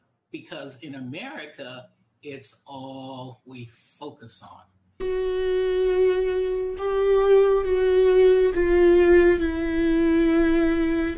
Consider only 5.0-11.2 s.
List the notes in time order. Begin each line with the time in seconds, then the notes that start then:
5.00 F#4
6.78 G4
7.64 F#4
8.54 F4
9.39 E4